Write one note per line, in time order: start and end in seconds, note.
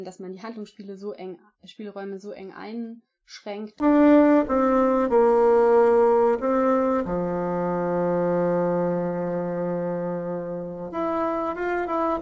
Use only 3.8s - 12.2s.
3.80 4.45 D4
4.47 5.09 C4
5.09 6.38 A#3
6.40 7.04 C4
7.05 10.91 F3
10.91 11.55 E4
11.55 11.86 F4
11.86 12.19 E4